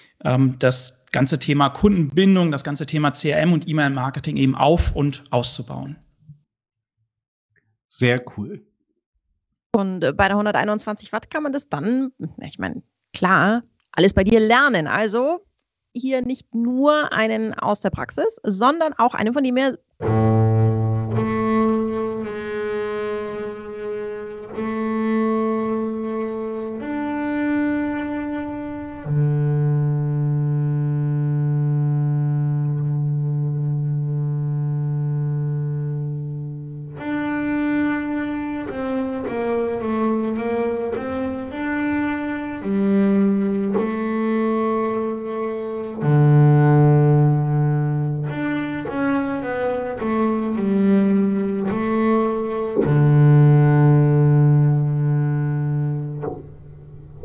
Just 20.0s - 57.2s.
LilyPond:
\new Staff \with { instrumentName = "double bass" } { \time 4/4 \tempo 4 = 53 a,4 a4 gis2 | a2 d'2 | d1~ | d2. d'4~ |
d'8 c'8 ais8 a8 ais8 c'8 d'4 | g4 a2 d4~ | d4 d'8 cis'8 b8 a8 g4 | a4 d2. | }